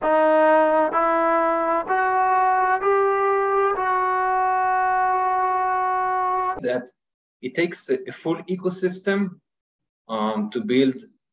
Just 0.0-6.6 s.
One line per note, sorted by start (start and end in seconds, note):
0.02 0.92 D#4
0.92 1.85 E4
1.88 2.81 F#4
2.81 3.75 G4
3.75 6.57 F#4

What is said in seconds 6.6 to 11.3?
that it takes a, a full ecosystem um, to build